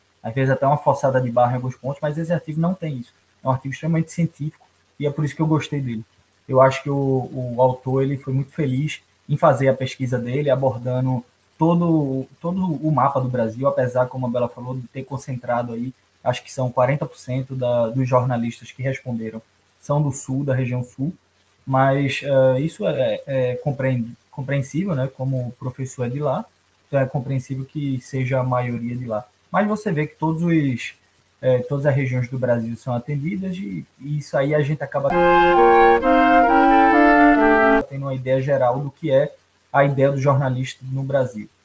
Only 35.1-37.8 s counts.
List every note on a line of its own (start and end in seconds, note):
35.10 35.55 F3
35.10 35.99 F4
35.10 35.56 C5
35.10 35.53 G#5
35.53 36.00 A#3
35.53 36.00 C#5
35.53 35.98 G5
35.99 36.47 C4
35.99 36.44 D#4
35.99 36.42 C5
35.99 36.48 F5
36.42 36.90 C#4
36.42 37.13 E4
36.42 36.65 A#4
36.48 36.93 G5
36.69 37.38 A4
36.90 37.36 D4
36.90 37.35 F5
37.14 37.59 D4
37.35 37.81 A3
37.35 37.81 G4
37.35 37.80 E5
37.59 37.81 C#4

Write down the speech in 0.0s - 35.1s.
às vezes até uma forçada de barra em alguns pontos, mas esse artigo não tem isso. É um artigo extremamente científico e é por isso que eu gostei dele eu acho que o, o autor ele foi muito feliz em fazer a pesquisa dele, abordando todo, todo o mapa do Brasil, apesar, como a Bela falou, de ter concentrado aí, acho que são 40% da, dos jornalistas que responderam são do sul, da região sul, mas uh, isso é, é compreensível, né, como o professor é de lá, então é compreensível que seja a maioria de lá. Mas você vê que todos os é, todas as regiões do Brasil são atendidas e, e, isso aí a gente acaba